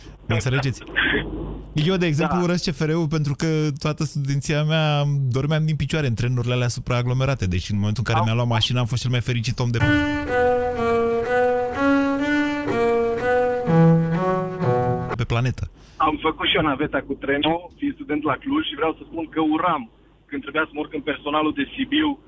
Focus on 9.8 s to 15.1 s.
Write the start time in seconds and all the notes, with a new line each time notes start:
9.80 D4
10.28 B3
10.76 A#3
11.25 B3
11.74 C#4
12.19 D4
12.70 A#3
13.19 B3
13.67 E3
14.15 F#3
14.63 B2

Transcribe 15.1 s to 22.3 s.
pe planetă. Am făcut și eu naveta cu trenul, fiind student la Cluj și vreau să spun că uram când trebuia să mă urc în personalul de Sibiu